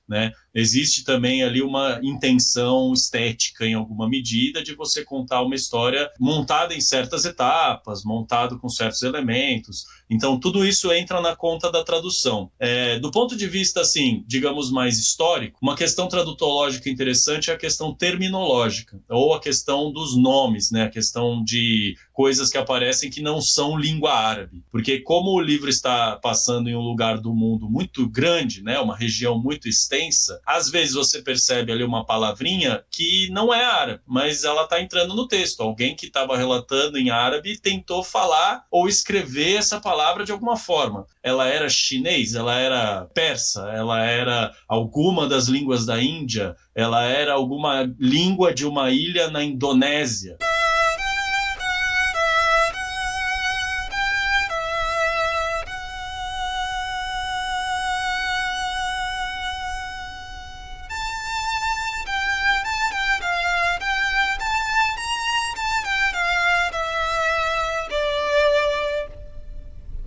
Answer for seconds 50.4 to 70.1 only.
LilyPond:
\new Staff \with { instrumentName = "violin" } { \time 4/4 \tempo 4 = 103 e''4 g''4 fis''4 e''4 | fis''2 g''4 e''4~ | e''4 fis''2.~ | fis''1~ |
fis''2 a''2 | g''4 a''8 g''8 f''4 g''4 | a''4 ais''4 a''8 g''8 f''4 | e''2 d''2 | }